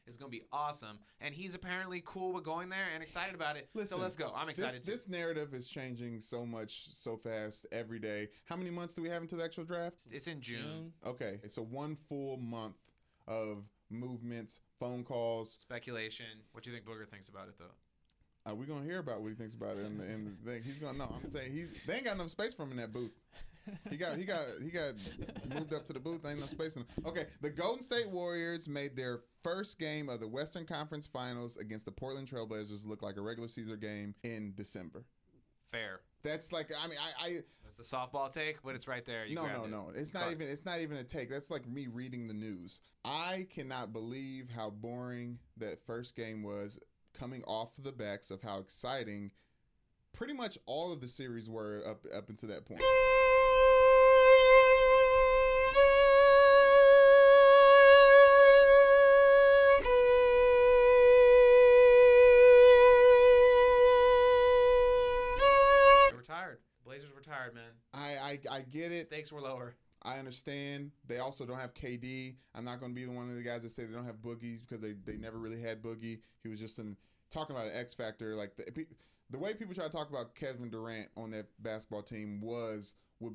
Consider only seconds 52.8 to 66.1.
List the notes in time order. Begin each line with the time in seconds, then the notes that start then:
52.80 C5
55.73 C#5
59.84 B4
65.39 C#5